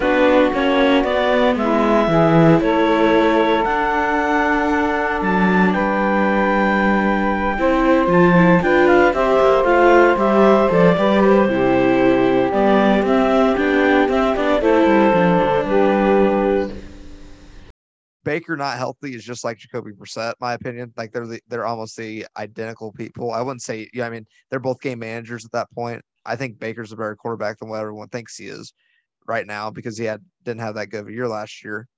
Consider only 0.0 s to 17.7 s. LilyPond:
<<
  \new Staff \with { instrumentName = "clarinet" } { \time 4/4 \tempo 4 = 115 b'4 cis''4 d''4 e''4~ | e''4 cis''2 fis''4~ | fis''2 a''4 g''4~ | g''2.~ g''8 a''8~ |
a''8 g''8 f''8 e''4 f''4 e''8~ | e''8 d''4 c''2~ c''8 | d''4 e''4 g''4 e''8 d''8 | c''2 b'2 | }
  \new Staff \with { instrumentName = "saxophone" } { \time 4/4 fis'2. e'4 | gis'4 a'2.~ | a'2. b'4~ | b'2~ b'8 c''4.~ |
c''8 b'4 c''2~ c''8~ | c''4 b'4 g'2~ | g'1 | a'2 g'2 | }
  \new Staff \with { instrumentName = "viola" } { \time 4/4 d'4 cis'4 b2 | e'2. d'4~ | d'1~ | d'2~ d'8 e'4 f'8 |
e'8 f'4 g'4 f'4 g'8~ | g'8 a'8 g'4 e'2 | b4 c'4 d'4 c'8 d'8 | e'4 d'2. | }
  \new Staff \with { instrumentName = "cello" } { \time 4/4 b4 ais4 b4 gis4 | e4 a2 d'4~ | d'2 fis4 g4~ | g2~ g8 c'4 f8~ |
f8 d'4 c'8 ais8 a4 g8~ | g8 f8 g4 c2 | g4 c'4 b4 c'8 b8 | a8 g8 f8 d8 g2 | }
>>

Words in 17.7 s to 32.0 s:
Baker not healthy is just like Jacoby Brissett, my opinion. Like they're the, they're almost the identical people. I wouldn't say, yeah, I mean they're both game managers at that point. I think Baker's a better quarterback than what everyone thinks he is right now because he had didn't have that good of a year last year.